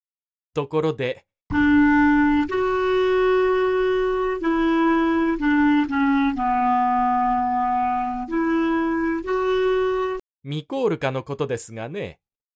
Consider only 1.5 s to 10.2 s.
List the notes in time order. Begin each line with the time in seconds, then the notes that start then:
1.51 D4
2.49 F#4
4.40 E4
5.38 D4
5.88 C#4
6.34 B3
8.27 E4
9.24 F#4